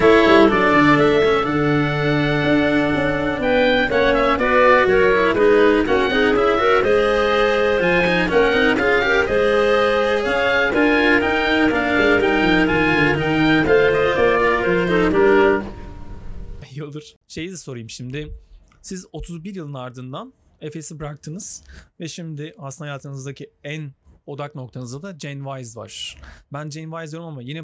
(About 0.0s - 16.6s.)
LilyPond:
<<
  \new Staff \with { instrumentName = "oboe" } { \time 4/4 \tempo 4 = 123 cis''4 d''4 e''4 fis''4~ | fis''2. g''4 | fis''8 e''8 d''4 cis''4 b'4 | fis''4 e''4 dis''2 |
gis''4 fis''4 f''4 dis''4~ | dis''4 f''4 gis''4 g''4 | f''4 g''4 gis''4 g''4 | f''8 dis''8 d''4 c''4 ais'4 | }
  \new Staff \with { instrumentName = "clarinet" } { \time 4/4 a'1~ | a'2. b'4 | cis''4 b'4 ais'4 gis'4 | fis'8 gis'4 ais'8 c''2~ |
c''4 ais'4 gis'8 ais'8 c''4~ | c''4 cis''4 ais'2~ | ais'1 | c''4. ais'4 a'8 g'4 | }
  \new Staff \with { instrumentName = "cello" } { \time 4/4 e'4 d'4. cis'8 d'4~ | d'1 | cis'4 fis'4. e'8 dis'4 | cis'8 dis'8 e'8 fis'8 gis'2 |
f'8 dis'8 cis'8 dis'8 f'8 g'8 gis'4~ | gis'2 f'4 dis'4 | d'4 dis'4 f'4 dis'4 | f'2~ f'8 dis'8 d'4 | }
  \new Staff \with { instrumentName = "tuba" } { \time 4/4 a8 g8 fis8 d8 a4 d4~ | d4 d'4 cis'4 b4 | ais4 b4 fis4 gis4 | ais8 c'8 cis'4 gis2 |
f4 ais8 c'8 cis'4 gis4~ | gis4 cis'4 d'4 dis'4 | ais8 gis8 g8 f8 dis8 d8 dis4 | a4 ais4 f4 g4 | }
>>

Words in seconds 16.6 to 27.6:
iyi olur. Şeyi de sorayım şimdi. Siz 31 yılın ardından Efes'i bıraktınız ve şimdi aslında hayatınızdaki en odak noktanızda da Jane Wise var. Ben Jane Wise diyorum ama yine